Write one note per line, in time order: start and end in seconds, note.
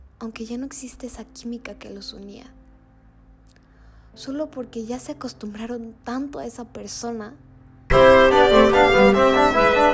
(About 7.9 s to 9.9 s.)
7.91 8.31 C4
7.91 8.30 E4
7.91 9.54 G4
7.91 8.31 C5
8.30 8.51 B3
8.30 8.51 D4
8.30 8.72 D5
8.51 8.69 A3
8.51 8.71 C4
8.69 8.90 B3
8.69 8.92 D4
8.69 9.13 F5
8.92 9.15 G3
8.92 9.13 B3
9.13 9.33 C4
9.13 9.55 C4
9.13 9.93 E5
9.35 9.53 D4
9.53 9.93 G#3
9.53 9.73 E4
9.53 9.93 B4
9.74 9.93 D4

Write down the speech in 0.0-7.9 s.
aunque ya no existe esa química que los unía. Solo porque ya se acostumbraron tanto a esa persona,